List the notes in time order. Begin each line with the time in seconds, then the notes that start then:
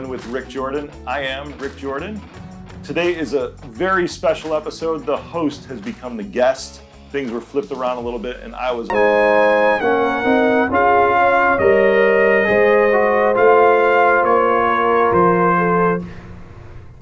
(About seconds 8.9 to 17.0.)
8.90 G#3 D#4 C5 G#5
9.80 A#3 C#4 A#4 F#5
10.23 C4 D#4
10.70 C#4 F4 G#4 F5
11.15 C#5
11.58 G3 A#4 D#5
12.44 G#3 G#4 C5
12.92 F#4
13.34 A3 F4 F5
14.23 A#3 C#5
14.67 A#4
15.12 F3 C5
15.57 A4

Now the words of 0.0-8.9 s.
In with Rick Jordan. I am Rick Jordan. Today is a very special episode. The host has become the guest things were flipped around a little bit, and I was